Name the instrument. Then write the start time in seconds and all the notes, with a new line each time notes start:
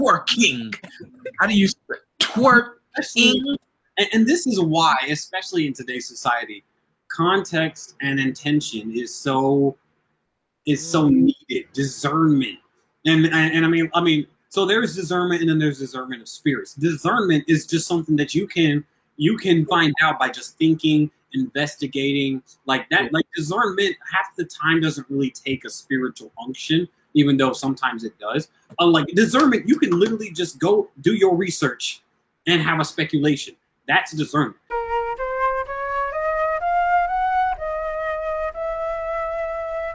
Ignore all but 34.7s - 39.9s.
flute
34.70 A#4
35.18 C5
35.66 C#5
36.12 D#5
36.59 F5
37.07 F#5
37.57 D#5
38.53 E5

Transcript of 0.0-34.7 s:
twerking. How do you say twerking? and, and this is why, especially in today's society, context and intention is so is so mm. needed. Discernment, and, and and I mean, I mean, so there's discernment, and then there's discernment of spirits. Discernment is just something that you can you can find out by just thinking, investigating, like that. Like discernment, half the time doesn't really take a spiritual unction, even though sometimes it does. Uh, Unlike discernment, you can literally just go do your research and have a speculation. That's discernment.